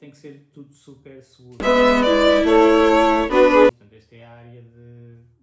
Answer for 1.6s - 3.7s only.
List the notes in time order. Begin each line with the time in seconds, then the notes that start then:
1.60 G#3 B3 B4 E5
2.02 E4 D5
2.44 A3 A4 C#5
3.28 B3 D4 F#4 B4
3.52 G#4